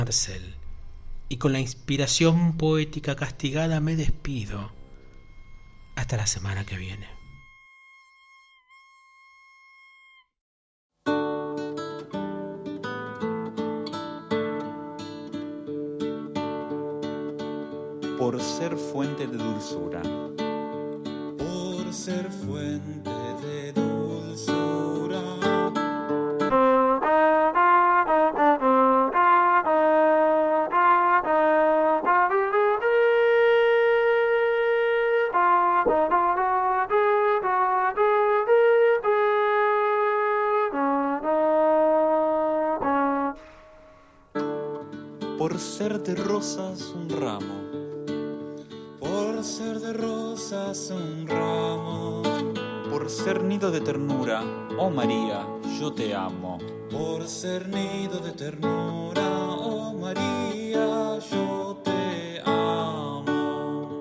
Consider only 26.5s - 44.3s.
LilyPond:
\new Staff \with { instrumentName = "trombone" } { \time 4/4 \tempo 4 = 114 c'4 dis'4 f'4 dis'8 d'8 | c'4 f'4 dis'2 | f'4 dis'4. f'8 g'8 gis'8 | ais'1~ |
ais'8. f'4 dis'8 f'8 fis'4 gis'16~ | gis'8. fis'4 gis'4 ais'4 gis'16~ | gis'2. cis'4 | dis'2. cis'4 | }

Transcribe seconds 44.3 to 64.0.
Por ser de rosas un ramo. Por ser de rosas un ramo. Por ser nido de ternura, oh María, yo te amo. Por ser nido de ternura, oh María, yo te amo.